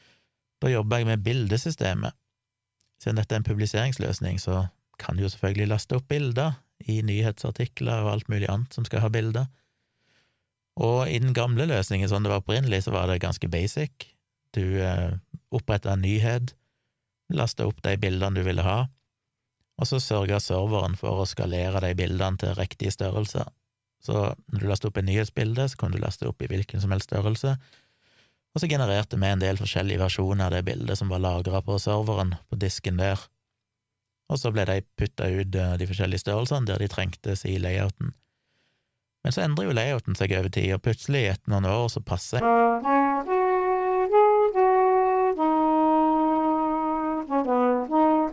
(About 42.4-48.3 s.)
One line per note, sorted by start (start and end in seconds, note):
42.40 42.81 A#3
42.81 43.23 C#4
43.25 44.08 F#4
44.08 44.50 G#4
44.50 45.34 F#4
45.34 47.24 D#4
47.26 47.45 C#4
47.45 47.87 B3
47.88 48.30 D#4